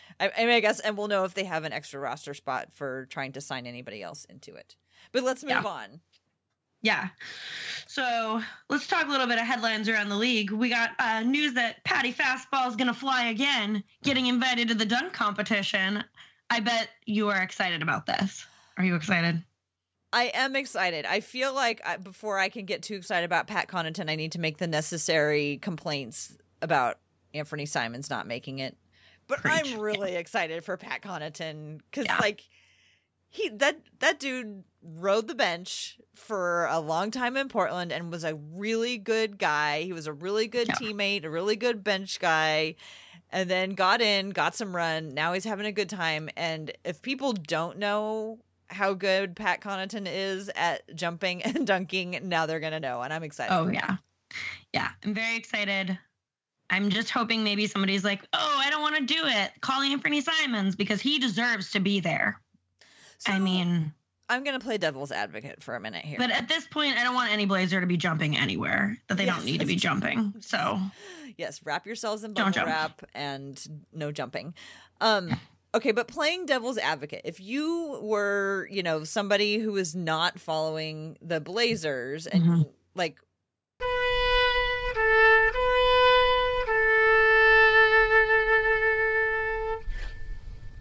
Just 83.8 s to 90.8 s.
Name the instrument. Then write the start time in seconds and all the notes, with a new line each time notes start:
oboe
83.80 B4
84.95 A4
85.54 B4
86.66 A4